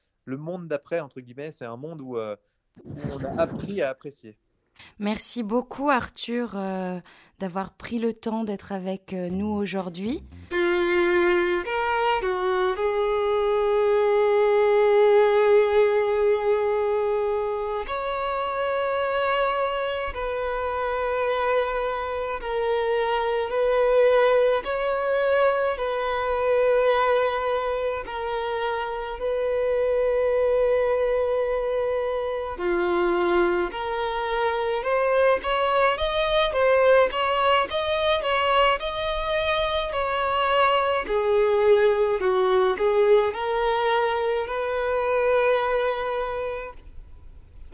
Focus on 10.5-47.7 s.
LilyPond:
\new Staff \with { instrumentName = "violin" } { \time 4/4 \tempo 4 = 53 f'4 ais'8 fis'8 gis'2~ | gis'2~ gis'8 cis''4.~ | cis''8 b'2 ais'4 b'8~ | b'8 cis''4 b'2 ais'8~ |
ais'8 b'2. f'8~ | f'8 ais'4 c''8 cis''8 dis''8 c''8 cis''8 | dis''8 cis''8 dis''4 cis''4 gis'4 | fis'8 gis'8 ais'4 b'2 | }